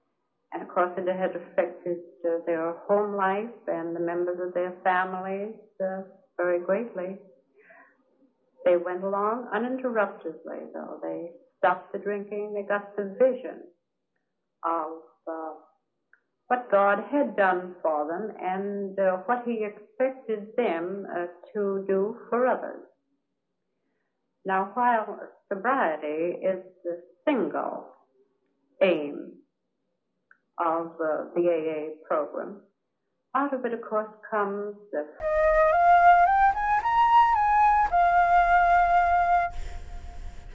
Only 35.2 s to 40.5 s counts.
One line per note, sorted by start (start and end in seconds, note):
35.20 35.72 D#5
35.72 36.25 F5
36.25 36.52 G5
36.54 36.81 G#5
36.82 37.34 A#5
37.34 37.88 G#5
37.90 39.52 F5